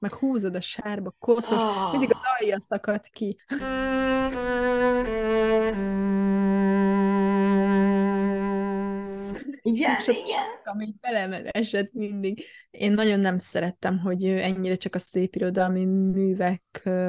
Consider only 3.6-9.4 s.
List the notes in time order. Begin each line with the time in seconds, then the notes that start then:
3.60 C4
4.33 B3
5.05 A3
5.73 G3